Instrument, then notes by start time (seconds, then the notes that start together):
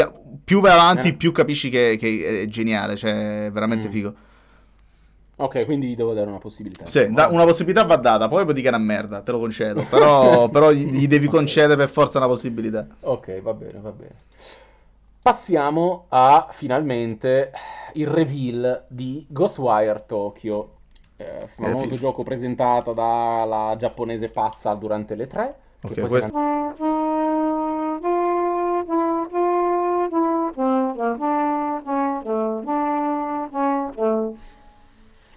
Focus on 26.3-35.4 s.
saxophone
26.30 D4
26.77 D#4
27.99 F4
28.84 E4
29.29 F4
30.09 E4
30.54 C4
30.96 A#3
31.17 D4
31.82 C#4
32.22 A3
32.64 D4
33.49 C#4
33.94 A3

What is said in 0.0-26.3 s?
più vai avanti, Eh. più capisci che, che è geniale, cioè è veramente Mm. figo. Ok, quindi gli devo dare una possibilità. Sì, da- una possibilità va data, poi puoi dire che è una merda, te lo concedo, però, però gli, gli devi Ok. concedere per forza una possibilità. Ok, va bene, va bene. Passiamo a finalmente il reveal di Ghostwire Tokyo, eh, famoso fi- gioco presentato dalla giapponese pazza durante le tre, che Ok, poi questa-